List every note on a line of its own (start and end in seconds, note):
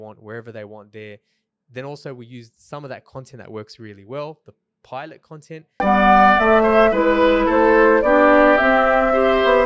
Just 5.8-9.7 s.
5.80 6.36 G3
5.80 6.38 B3
5.80 6.62 D5
5.80 6.39 F#5
6.38 6.92 A3
6.38 6.91 A3
6.38 6.94 E5
6.62 6.90 C5
6.91 7.46 G#3
6.91 8.02 E4
6.91 7.45 B4
6.91 7.50 B4
7.45 8.02 A3
7.45 8.00 A4
7.45 8.02 C5
8.02 8.57 B3
8.02 8.57 D4
8.02 9.12 G4
8.02 8.57 D5
8.57 9.12 C4
8.57 9.43 C4
8.57 9.66 E5
9.12 9.66 G4
9.12 9.66 C5
9.43 9.66 B3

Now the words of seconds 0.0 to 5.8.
want, wherever they want there. Then also we use some of that content that works really well, the pilot content